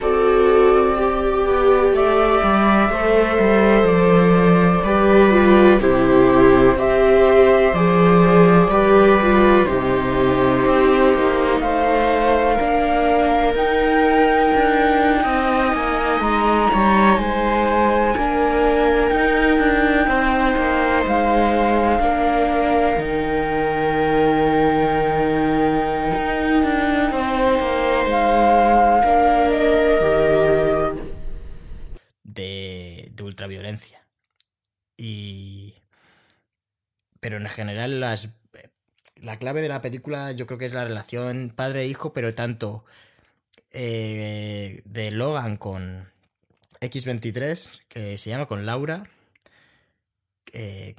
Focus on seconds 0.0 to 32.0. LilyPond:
<<
  \new Staff \with { instrumentName = "flute" } { \time 4/4 \tempo 4 = 62 d''2 e''2 | d''2 c''4 e''4 | d''2 c''2 | f''2 g''2~ |
g''16 gis''8 ais''4 gis''2 g''16~ | g''4.~ g''16 f''2 g''16~ | g''1~ | g''4 f''4. dis''4. | }
  \new Staff \with { instrumentName = "viola" } { \time 4/4 a'4 g'4 d''4 c''4~ | c''4 b'4 g'4 c''4~ | c''4 b'4 g'2 | c''4 ais'2~ ais'8. dis''16~ |
dis''4~ dis''16 cis''8 c''4 ais'4~ ais'16~ | ais'8. c''2 ais'4~ ais'16~ | ais'1 | c''2 ais'2 | }
  \new Staff \with { instrumentName = "viola" } { \time 4/4 fis'4 g'2 a'4~ | a'4 g'8 f'8 e'4 g'4 | gis'4 g'8 f'8 dis'2~ | dis'4 d'4 dis'2~ |
dis'2~ dis'8. d'4 dis'16~ | dis'2~ dis'8. d'4 dis'16~ | dis'1~ | dis'2 d'4 g'4 | }
  \new Staff \with { instrumentName = "cello" } { \time 4/4 c'4. b8 a8 g8 a8 g8 | f4 g4 c4 c'4 | f4 g4 c4 c'8 ais8 | a4 ais4 dis'4 d'8. c'16~ |
c'16 ais8 gis8 g8 gis4 ais4 dis'16~ | dis'16 d'8 c'8 ais8 gis4 ais4 dis16~ | dis2. dis'8 d'8 | c'8 ais8 gis4 ais4 dis4 | }
>>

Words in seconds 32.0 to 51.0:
de, de ultraviolencia. Y. Pero en general, las. La clave de la película yo creo que es la relación padre-hijo, pero tanto eh, de Logan con X23, que se llama con Laura, que